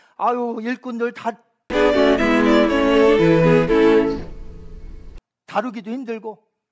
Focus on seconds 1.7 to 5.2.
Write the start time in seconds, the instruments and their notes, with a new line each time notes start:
1.70 cello B3, viola D4, violin G#4 D5
1.94 cello A3, viola C#4, violin F#4
2.17 cello G#3, viola B3, violin E4 E5
2.45 violin D5
2.68 cello A3, viola C#4, violin C#5
2.93 violin A4
3.07 viola D4
3.18 cello E3, viola E4, violin B4
3.42 viola B3, violin G#4
3.67 cello A3, viola C#4, violin E4 A4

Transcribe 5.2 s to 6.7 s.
다루기도 힘들고.